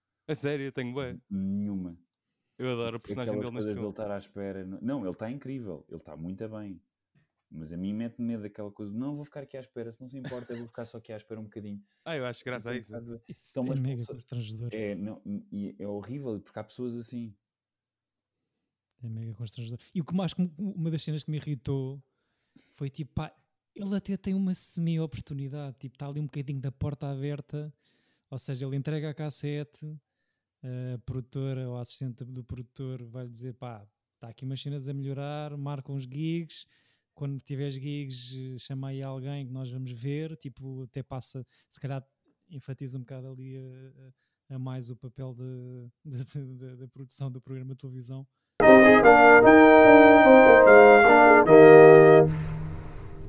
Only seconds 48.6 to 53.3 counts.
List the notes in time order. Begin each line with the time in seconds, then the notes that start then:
48.60 C4 D#4 G4 D#5
48.82 D#4 G#4
49.02 A#3 D4 A#4 F5
49.41 D#4 G5
49.84 D4
50.22 C4 C5
50.46 A#3
50.65 G#3 F5
51.03 A#3 D4 A#4
51.26 G#4
51.45 D#3 A#3 G4 D#5